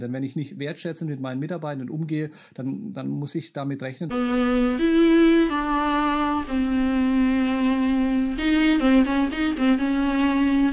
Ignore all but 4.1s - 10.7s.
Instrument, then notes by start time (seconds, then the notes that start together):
viola
4.10 B3
4.79 E4
5.49 D4
6.48 C4
8.38 D#4
8.79 C4
9.05 C#4
9.32 D#4
9.57 C4
9.78 C#4